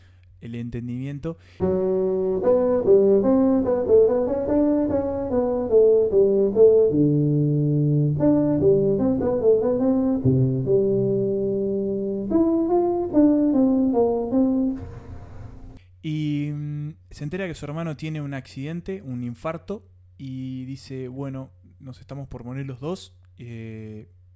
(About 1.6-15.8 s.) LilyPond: \new Staff \with { instrumentName = "tuba" } { \time 4/4 \tempo 4 = 146 fis2 b4 g4 | c'4 b8 a8 b8 cis'8 d'4 | cis'4 b4 a4 g4 | a4 d2. |
d'4 g4 c'8 b8 a8 b8 | c'4 c4 g2~ | g2 e'4 f'4 | d'4 c'4 ais4 c'4 | }